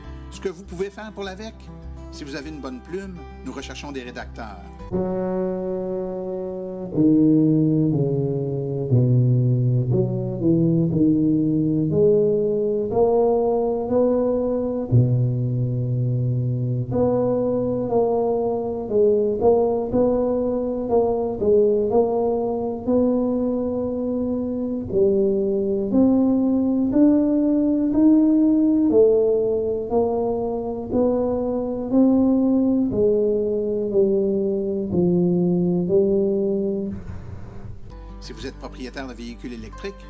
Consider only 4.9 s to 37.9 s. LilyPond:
\new Staff \with { instrumentName = "tuba" } { \time 4/4 \tempo 4 = 60 fis2 dis4 cis4 | b,4 fis8 e8 dis4 gis4 | ais4 b4 b,2 | b4 ais4 gis8 ais8 b4 |
ais8 gis8 ais4 b2 | g4 c'4 d'4 dis'4 | a4 ais4 b4 c'4 | gis4 g4 f4 g4 | }